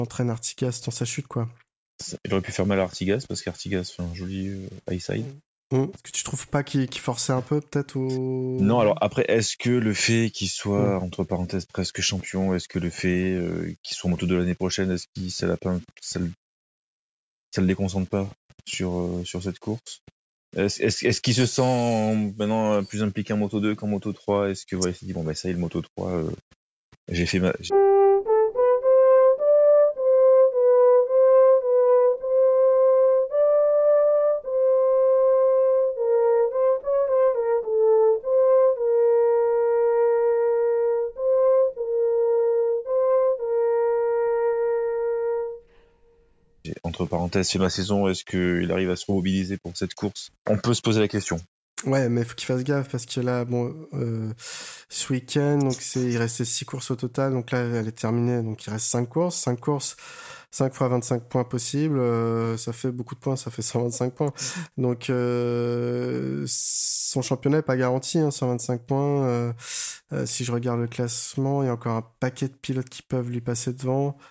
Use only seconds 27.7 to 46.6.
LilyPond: \new Staff \with { instrumentName = "horn" } { \time 4/4 \tempo 4 = 107 g'4 a'8 b'8 c''4 d''4 | c''4 b'4 c''4 b'4 | c''2 d''2 | c''2~ c''8. ais'4 c''16~ |
c''16 cis''8 c''8 ais'8 a'4 c''4 ais'16~ | ais'1 | c''4 ais'2 c''4 | ais'1 | }